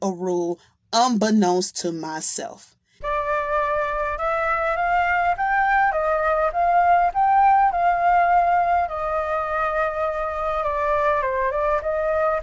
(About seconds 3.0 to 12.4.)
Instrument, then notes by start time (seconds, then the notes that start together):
flute
3.02 D5
4.18 E5
4.76 F5
5.37 G5
5.91 D#5
6.52 F5
7.14 G5
7.71 F5
8.88 D#5
10.63 D5
11.21 C5
11.51 D5
11.82 D#5